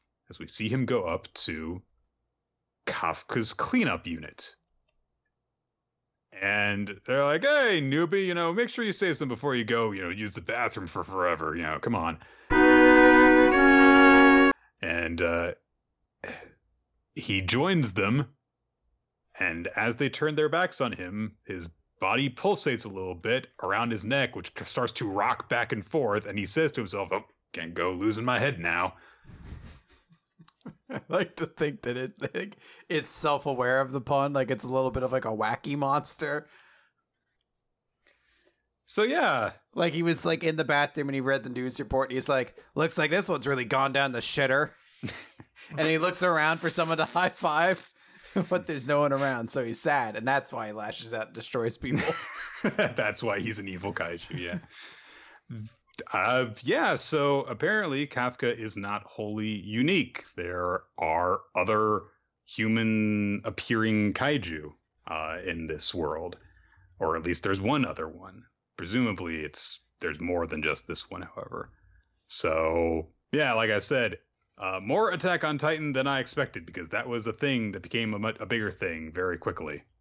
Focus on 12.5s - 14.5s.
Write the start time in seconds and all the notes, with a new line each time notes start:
12.50 B3 D#4 F#4 B4
13.49 A#3 C#4 C#5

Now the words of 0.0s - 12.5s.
as we see him go up to Kafka's cleanup unit. And they're like, hey, newbie, you know, make sure you say something before you go, you know, use the bathroom for forever, you know, come on.